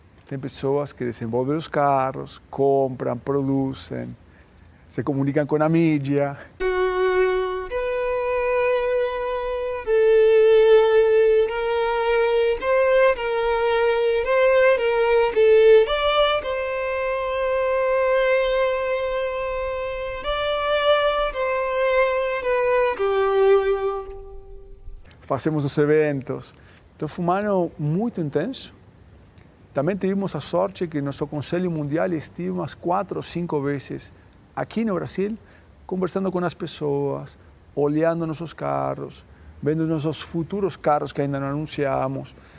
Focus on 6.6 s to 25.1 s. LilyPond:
\new Staff \with { instrumentName = "violin" } { \time 4/4 \tempo 4 = 110 fis'2 b'2~ | b'2 a'2~ | a'4 ais'2 c''4 | ais'2 c''4 ais'4 |
a'4 d''4 c''2~ | c''1~ | c''4 d''2 c''4~ | c''4 b'4 g'2 | }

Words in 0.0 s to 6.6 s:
tem pessoas que desenvolvem os carros, compram, produzem, se comunicam com a mídia